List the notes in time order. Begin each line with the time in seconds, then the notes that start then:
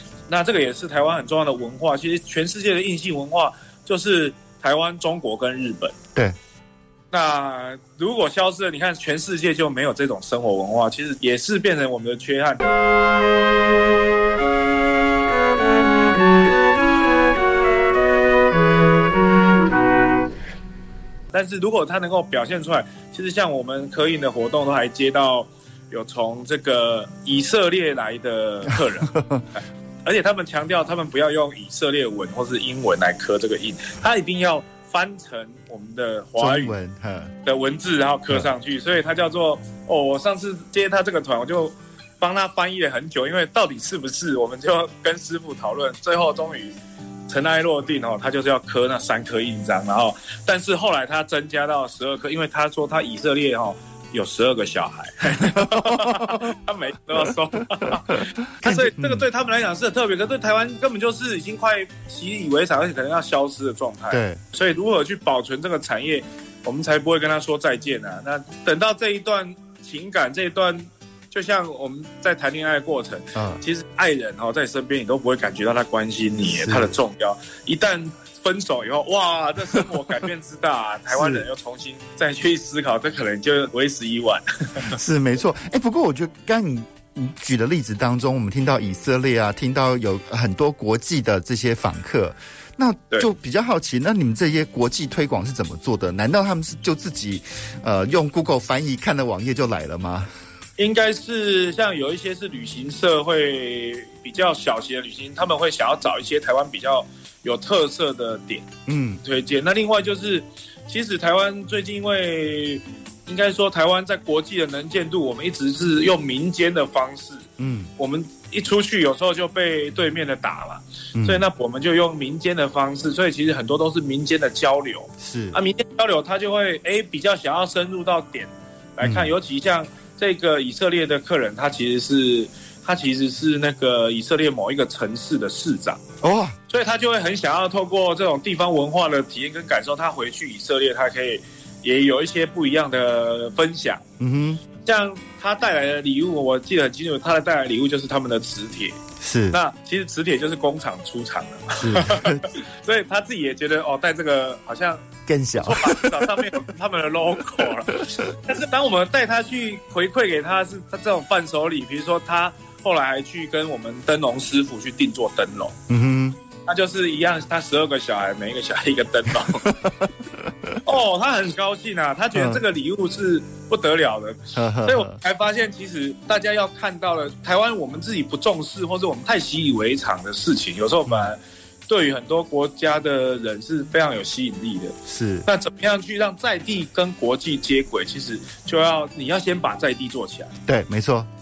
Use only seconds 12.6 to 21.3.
12.60 G#3 G#4 C5 F5
13.21 D#5
14.37 C#4 C#5 F5
15.29 B3
15.57 A3 C#4 F#5
15.84 G#3
16.14 F#3 F#4 A5
16.48 B3
16.75 C#4 E4 G#5
17.04 B3
17.35 A#3 F#4 F#5
17.63 E5
17.93 B3 D#5
18.22 B4
18.51 E3 G#4 C#5
19.10 F#3 F#4 A#4
19.56 E4
19.68 B2 D#4 F#4 B4